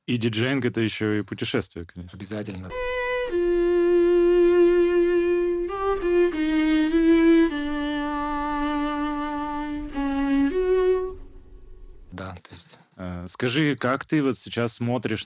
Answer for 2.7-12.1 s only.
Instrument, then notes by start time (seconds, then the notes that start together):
viola
2.70 B4
3.29 F4
5.68 G4
6.02 F4
6.32 D#4
6.90 E4
7.50 D4
9.94 C#4
10.51 F#4